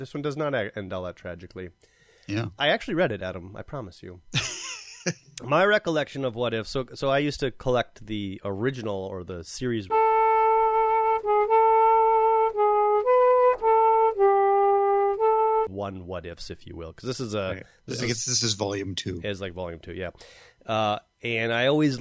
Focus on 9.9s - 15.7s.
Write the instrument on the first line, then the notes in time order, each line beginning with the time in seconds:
saxophone
9.90 A4
11.23 G#4
11.46 A4
12.52 G#4
13.03 B4
13.60 A4
14.14 G4
15.16 A4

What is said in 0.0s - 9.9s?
This one does not end all that tragically. Yeah. I actually read it, Adam. I promise you. My recollection of what if so so I used to collect the original or the series